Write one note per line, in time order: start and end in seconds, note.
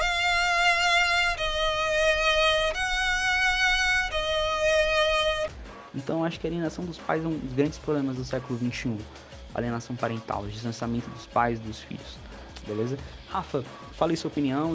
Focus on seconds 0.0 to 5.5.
0.00 1.36 F5
1.37 2.73 D#5
2.74 4.10 F#5
4.11 5.47 D#5